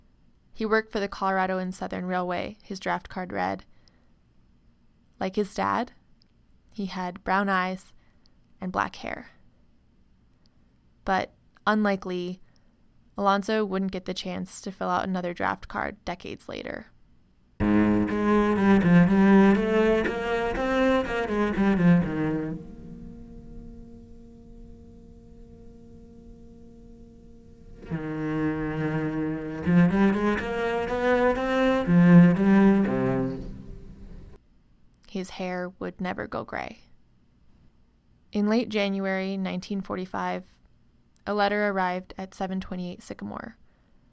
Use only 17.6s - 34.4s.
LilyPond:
\new Staff \with { instrumentName = "cello" } { \time 4/4 \tempo 4 = 122 gis,4 gis4 g8 f8 g4 | a4 ais4 c'4 ais8 gis8 | g8 f8 dis4 ais2~ | ais1~ |
ais1~ | ais4 dis2.~ | dis8 f8 g8 gis8 ais4 b4 | c'4 f4 g4 c4 | }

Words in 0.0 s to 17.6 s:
He worked for the Colorado and Southern Railway, his draft card read. Like his dad, He had brown eyes and black hair. But unlikely, Alonzo wouldn't get the chance to fill out another draft card decades later.